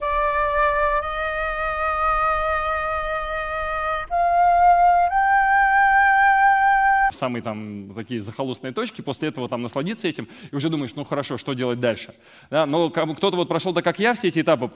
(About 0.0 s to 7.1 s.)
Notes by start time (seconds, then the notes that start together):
0.00 D5
1.01 D#5
4.09 F5
5.08 G5